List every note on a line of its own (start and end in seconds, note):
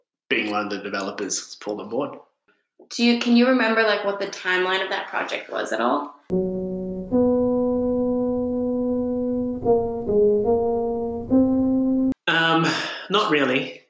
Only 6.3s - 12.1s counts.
6.30 7.11 F#3
7.11 9.61 B3
9.64 10.06 A#3
10.07 10.44 G#3
10.44 11.27 A#3
11.30 12.12 C4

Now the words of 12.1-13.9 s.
Um, not really.